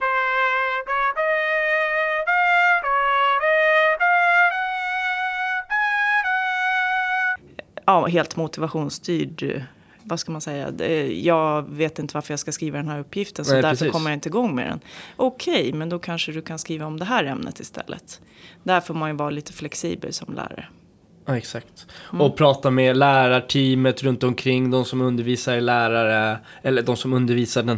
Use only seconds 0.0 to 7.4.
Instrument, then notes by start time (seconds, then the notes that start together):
trumpet
0.00 C5
0.86 C#5
1.16 D#5
2.25 F5
2.83 C#5
3.39 D#5
3.99 F5
4.50 F#5
5.69 G#5
6.23 F#5